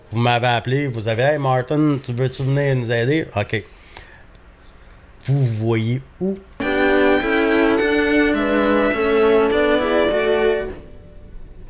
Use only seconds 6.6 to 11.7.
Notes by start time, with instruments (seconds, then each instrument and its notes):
6.60 cello B3 D4, horn G4, violin G5
7.20 cello C#4 E4, horn A4
7.76 cello D4, violin F#5
8.33 cello G#3, horn B4, violin E5
8.92 cello A3 C#4, horn A4
9.50 cello B3 D4, violin D5
9.78 cello E4, horn G#4
10.09 cello A3 F#4, horn A4